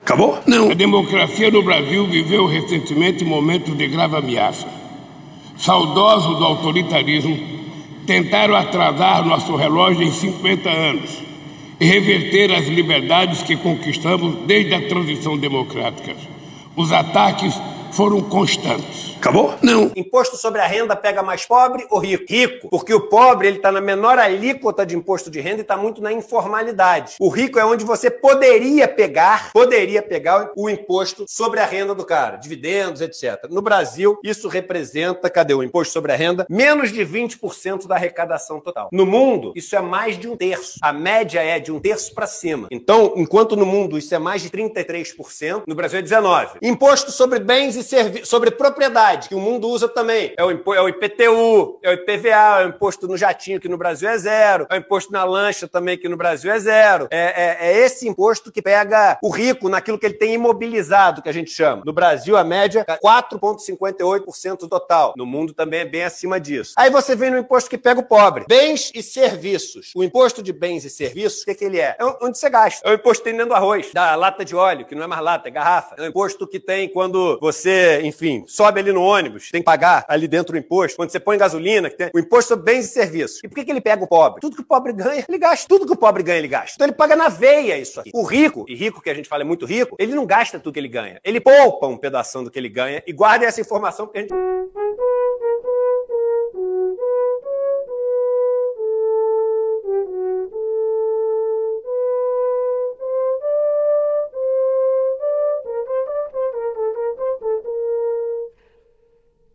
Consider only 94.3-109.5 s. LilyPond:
\new Staff \with { instrumentName = "horn" } { \time 4/4 \tempo 4 = 135 fis'4 gis'8 b'4 ais'8 b'4 | ais'4 fis'4 b'4 cis''4 | b'2 a'2~ | a'8 g'8 fis'4 a'2~ |
a'4 b'2~ b'8 c''8~ | c''8 d''2 c''4.~ | c''8 d''4 ais'8 c''8 d''8 c''8 ais'8 | a'8 ais'8 c''8 a'8 ais'2 | }